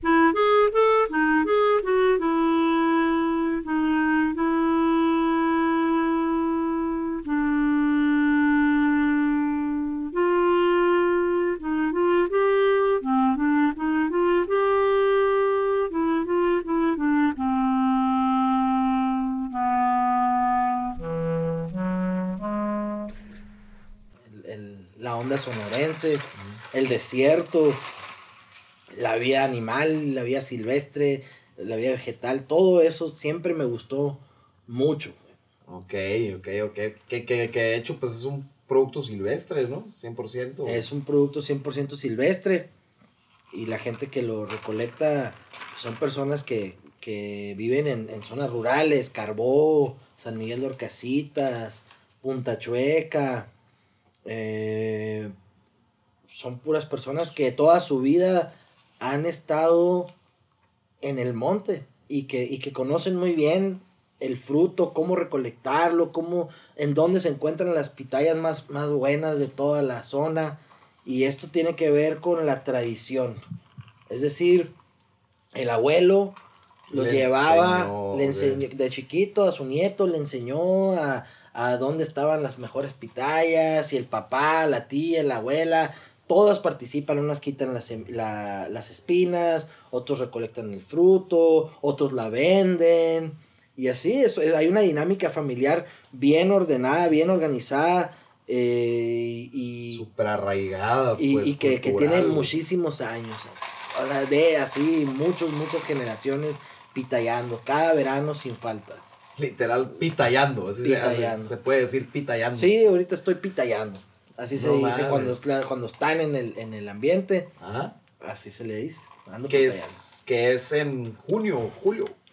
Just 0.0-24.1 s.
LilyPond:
\new Staff \with { instrumentName = "clarinet" } { \time 4/4 \tempo 4 = 83 e'8 gis'8 a'8 dis'8 gis'8 fis'8 e'4~ | e'4 dis'4 e'2~ | e'2 d'2~ | d'2 f'2 |
dis'8 f'8 g'4 c'8 d'8 dis'8 f'8 | g'2 e'8 f'8 e'8 d'8 | c'2. b4~ | b4 e4 fis4 gis4 | }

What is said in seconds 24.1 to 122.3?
el- la onda sonorense, el desierto, la vida animal, la vida silvestre, la vida vegetal, todo eso siempre me gustó mucho. Ok, ok, ok. Que, que, que de hecho, pues es un producto silvestre, ¿no? 100%. Es un producto 100% silvestre y la gente que lo recolecta son personas que, que viven en, en zonas rurales, Carbó, San Miguel de Orcasitas, Punta Chueca. eh, son puras personas que toda su vida han estado en el monte y que, y que conocen muy bien el fruto, cómo recolectarlo, cómo, en dónde se encuentran las pitayas más, más buenas de toda la zona. Y esto tiene que ver con la tradición. Es decir, el abuelo lo Le llevaba, enseñó, le de- enseñó de chiquito a su nieto, le enseñó a, a dónde estaban las mejores pitayas, y el papá, la tía, la abuela, todas participan, unas quitan las, em- la- las espinas, otros recolectan el fruto, otros la venden, y así, eso, hay una dinámica familiar bien ordenada, bien organizada, eh, y, Súper arraigada. y, pues, y que, que tiene muchísimos años. O sea, de así, muchos, muchas generaciones pitayando, cada verano sin falta. Literal, pitayando. así se- así Pitayando. Se, puede decir pitayando. Sí, ahorita estoy pitayando. Así se dice cuando, es cuando están en el, en el ambiente. Ajá. Así se le dice. Ando Que pitayando. es, que es en junio, julio.